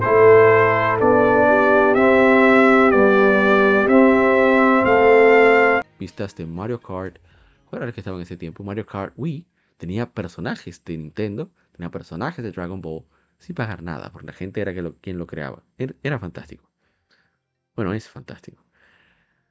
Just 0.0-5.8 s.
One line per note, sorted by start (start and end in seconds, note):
0.00 1.00 A3
0.00 0.99 E4
0.00 1.47 A4
0.00 0.97 C5
0.99 1.95 B3
0.99 1.96 D4
0.99 1.94 D5
1.48 4.86 G4
1.94 2.92 C4
1.94 2.93 C4
1.94 2.91 E5
2.91 3.89 G3
2.91 3.87 B3
2.91 3.87 D5
3.87 4.84 C4
3.87 5.82 C4
3.87 4.84 E5
4.84 5.81 A3
4.84 5.82 A4
4.84 5.81 F5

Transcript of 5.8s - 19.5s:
pistas de Mario Kart, ¿cuál era el que estaba en ese tiempo? Mario Kart Wii, tenía personajes de Nintendo, tenía personajes de Dragon Ball, sin pagar nada, porque la gente era quien lo creaba. Era, fantástico. Bueno, es fantástico.